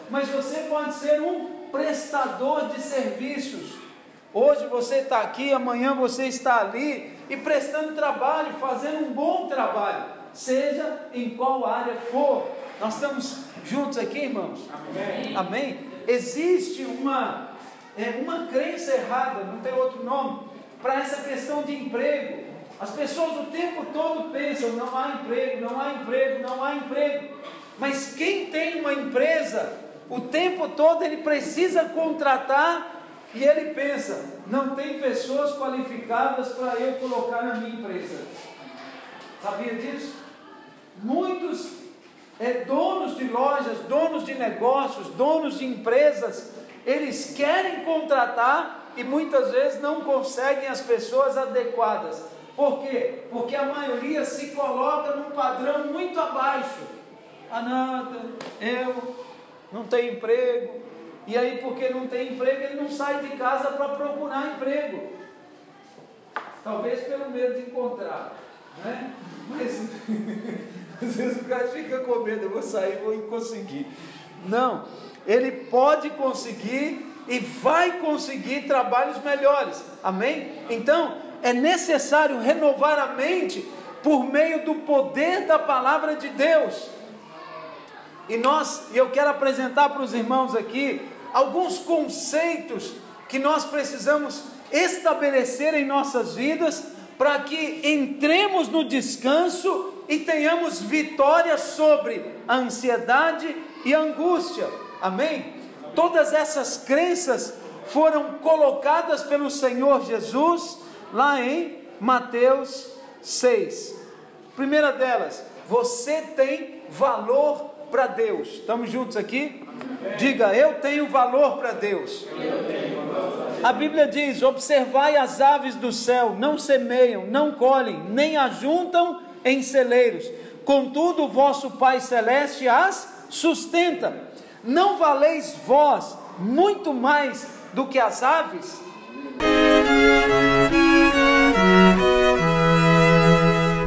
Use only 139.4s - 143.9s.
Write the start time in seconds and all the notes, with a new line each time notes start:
139.40 C4 D#4 G#4 D#5
139.85 C#4 F5
140.29 C#3 E5
140.69 C#4 E4 C#5 G#5
141.10 A#3 C#4 F#5
141.51 F#3 F#4 A#4 E5
141.95 B3 B4 D#5
142.36 E3 G#4 E5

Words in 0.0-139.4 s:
mas você pode ser um prestador de serviços. Hoje você está aqui, amanhã você está ali e prestando trabalho, fazendo um bom trabalho, seja em qual área for. Nós estamos juntos aqui, irmãos? Amém. Amém? Existe uma, é, uma crença errada, não tem outro nome, para essa questão de emprego. As pessoas o tempo todo pensam: não há emprego, não há emprego, não há emprego. Mas quem tem uma empresa, o tempo todo ele precisa contratar e ele pensa: não tem pessoas qualificadas para eu colocar na minha empresa. Sabia disso? Muitos é, donos de lojas, donos de negócios, donos de empresas, eles querem contratar e muitas vezes não conseguem as pessoas adequadas. Por quê? Porque a maioria se coloca num padrão muito abaixo. Ah, nada, eu não tenho emprego, e aí, porque não tem emprego, ele não sai de casa para procurar emprego. Talvez pelo medo de encontrar, né? Mas às vezes o cara fica com medo, eu vou sair, vou conseguir. Não, ele pode conseguir e vai conseguir trabalhos melhores. Amém? Então, é necessário renovar a mente por meio do poder da palavra de Deus. E nós, e eu quero apresentar para os irmãos aqui alguns conceitos que nós precisamos estabelecer em nossas vidas para que entremos no descanso e tenhamos vitória sobre a ansiedade e a angústia. Amém? Todas essas crenças foram colocadas pelo Senhor Jesus lá em Mateus 6. Primeira delas, você tem valor para Deus. Estamos juntos aqui? Diga, eu tenho valor para Deus. A Bíblia diz: Observai as aves do céu, não semeiam, não colhem, nem ajuntam em celeiros, contudo, vosso Pai Celeste as sustenta. Não valeis vós muito mais do que as aves?